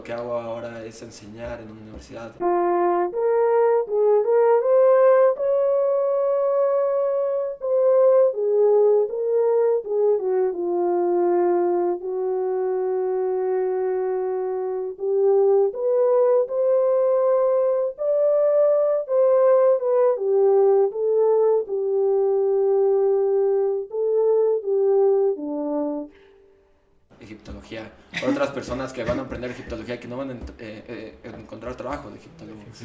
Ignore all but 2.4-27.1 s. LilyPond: \new Staff \with { instrumentName = "horn" } { \time 4/4 \tempo 4 = 81 f'4 ais'4 gis'8 ais'8 c''4 | cis''2. c''4 | gis'4 ais'4 gis'8 fis'8 f'4~ | f'4 fis'2.~ |
fis'4 g'4 b'4 c''4~ | c''4 d''4. c''4 b'8 | g'4 a'4 g'2~ | g'4 a'4 g'4 d'4 | }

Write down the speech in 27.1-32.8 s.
egiptología a otras personas que van a aprender egiptología y que no van a ent- eh, eh, encontrar trabajo de egiptólogo.